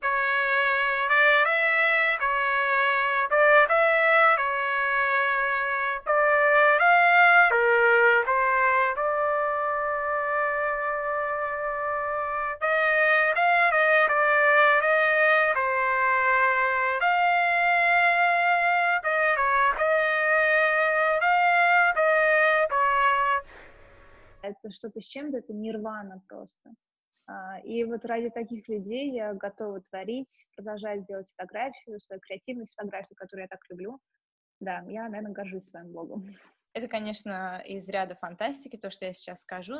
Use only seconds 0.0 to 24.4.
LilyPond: \new Staff \with { instrumentName = "trumpet" } { \time 4/4 \tempo 4 = 82 cis''4. d''8 e''4 cis''4~ | cis''8 d''8 e''4 cis''2~ | cis''16 d''4 f''4 ais'4 c''8.~ | c''16 d''2.~ d''8.~ |
d''4~ d''16 dis''4 f''8 dis''8 d''8.~ | d''16 dis''4 c''2 f''8.~ | f''2 dis''8 cis''8 dis''4~ | dis''4 f''4 dis''4 cis''4 | }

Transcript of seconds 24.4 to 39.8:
это что-то с чем-то, это нирвана просто. А, и вот ради таких людей я готова творить, продолжать делать фотографию, свою креативную фотографию, которую я так люблю. Да, я, наверное, горжусь своим блогом. Это, конечно, из ряда фантастики, то, что я сейчас скажу,